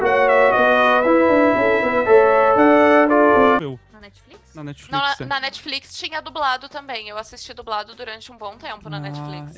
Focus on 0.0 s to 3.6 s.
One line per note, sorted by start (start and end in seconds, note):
0.00 0.52 A#3
0.00 1.03 F#4
0.00 0.54 C#5
0.00 0.28 F#5
0.28 0.51 E5
0.51 1.04 B3
0.51 1.57 B4
0.51 1.02 D#5
1.02 1.28 E4
1.02 2.05 E4
1.02 2.55 E5
1.28 1.54 D4
1.56 1.81 C#4
1.56 1.82 A4
1.82 2.07 B3
1.82 2.06 B4
2.05 2.55 A3
2.05 3.08 A4
2.05 2.57 C#5
2.55 3.32 D4
2.55 3.07 D5
2.55 3.08 F#5
3.07 3.59 F4
3.07 3.58 A4
3.07 3.59 D5
3.35 3.59 C4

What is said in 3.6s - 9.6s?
Eu. Na Netflix? Na Netflix. Não, na, é. na, Netflix tinha dublado também. Eu assisti dublado durante um bom tempo na ah, Netflix.